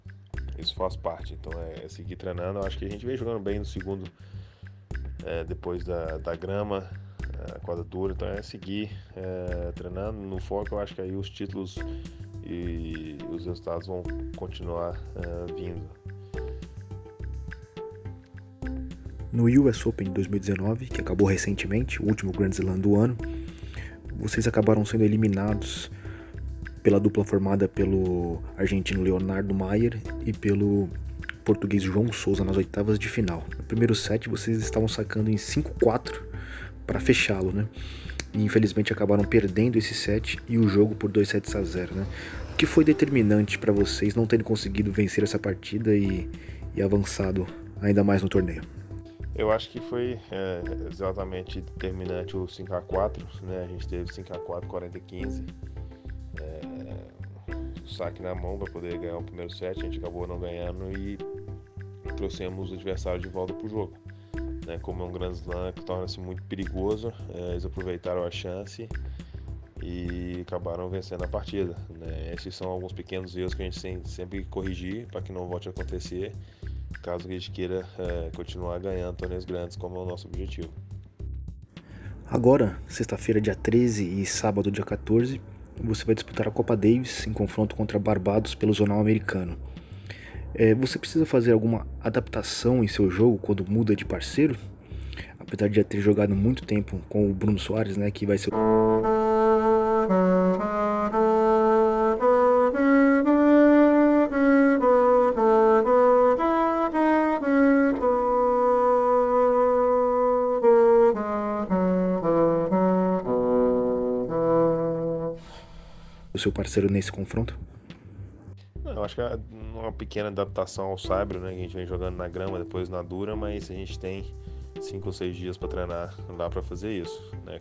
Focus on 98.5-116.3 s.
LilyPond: \new Staff \with { instrumentName = "bassoon" } { \time 4/4 \tempo 4 = 114 a,4 a2 fis4 | gis4 a2 b4 | cis'4 d'2 cis'4 | b4 a4 b4 e'4 |
dis'4 cis'4 b2~ | b2. ais4 | gis4 fis4 e4 fis4 | b,2 e2 | }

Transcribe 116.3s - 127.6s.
o seu parceiro nesse confronto? Eu acho que é uma pequena adaptação ao Saibro, né, que a gente vem jogando na grama, depois na dura, mas a gente tem cinco ou seis dias para treinar lá para fazer isso, né?